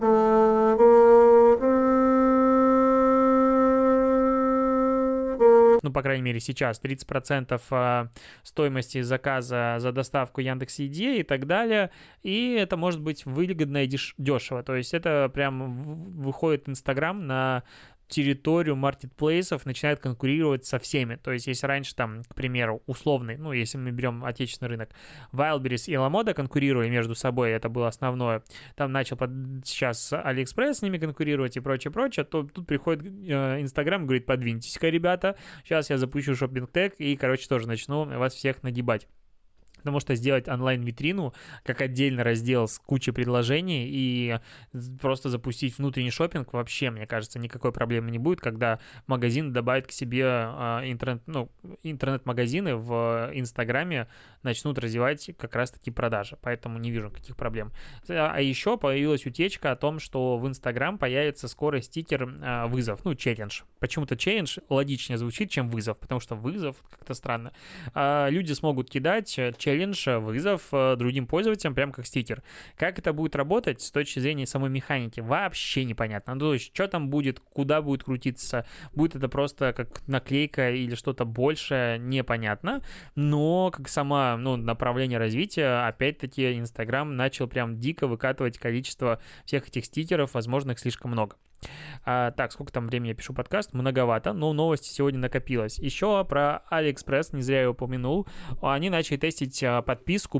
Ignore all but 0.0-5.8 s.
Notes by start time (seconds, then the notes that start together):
0.00 A3
0.77 A#3
1.59 C4
5.38 A#3